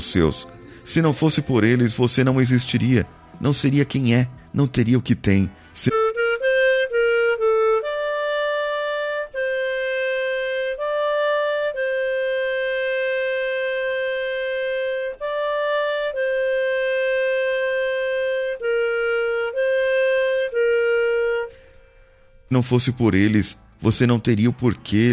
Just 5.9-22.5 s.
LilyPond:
\new Staff \with { instrumentName = "clarinet" } { \time 4/4 \tempo 4 = 123 a'8 ais'8 c''4 ais'4 a'4 | d''2. c''4~ | c''2 d''2 | c''1~ |
c''2. d''4~ | d''4 c''2.~ | c''2 ais'2 | c''2 ais'2 | }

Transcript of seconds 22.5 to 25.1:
não fosse por eles, você não teria o porquê